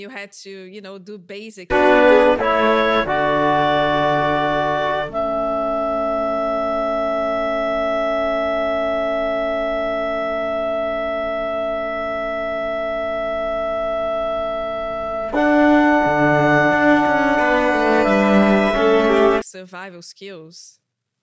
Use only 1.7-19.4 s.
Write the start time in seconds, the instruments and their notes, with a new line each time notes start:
1.70 cello B3, trombone D4, violin F#4, clarinet B4
2.07 violin G#4
2.36 cello A3, trombone E4, violin A4, clarinet C#5
3.05 cello D3, trombone F#4, clarinet D5
5.07 cello A3, trombone C#4, clarinet E5
15.32 cello D4, trombone D4, clarinet F#5
16.04 cello D3
16.71 cello D4
17.06 cello C#4
17.38 cello B3, violin B4
17.72 cello A3
18.03 cello G3, clarinet E5
18.73 cello A3, trombone C#4, violin A4
19.07 violin G4